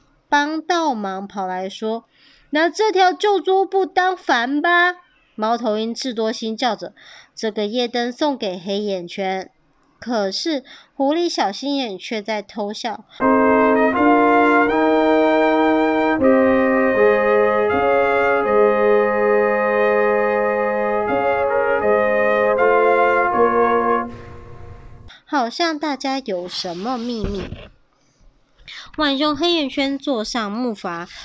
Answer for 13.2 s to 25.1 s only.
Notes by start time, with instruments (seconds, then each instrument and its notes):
13.20 tuba C4, trombone D#4, horn A4, trumpet C5
13.75 trumpet D#5
13.92 tuba D4, trombone F4, horn A#4, trumpet F5
14.68 tuba D#4, trombone D#4, trumpet G5
16.18 tuba C4, trombone G4, horn C5, trumpet D#5
16.94 tuba G#3, trombone G#4
17.68 tuba C#4, horn C#5, trumpet F5
18.44 tuba G#3, horn C5, trumpet D#5
21.07 tuba C#4, horn C#5, trumpet F5
21.49 trumpet A#4
21.81 tuba G#3, horn C5, trumpet D#5
22.56 tuba A3, trombone F4, trumpet F5
23.30 tuba A#3, horn A#4, trumpet C#5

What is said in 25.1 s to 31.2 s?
好像大家有什么秘密。浣熊黑眼圈坐上木筏，